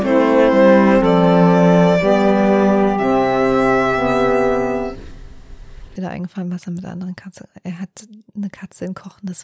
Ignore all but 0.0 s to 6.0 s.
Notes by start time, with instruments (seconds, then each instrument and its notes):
0.00 cello A3, saxophone C4 E4, violin C5
0.52 cello G3
0.99 cello F3, saxophone A4, violin D5
1.99 cello G3, saxophone B3 G4
2.98 cello C3, saxophone C4, violin E5
3.95 saxophone B3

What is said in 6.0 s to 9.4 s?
wieder eingefallen, was er mit der anderen Katze. Er hat eine Katze in kochendes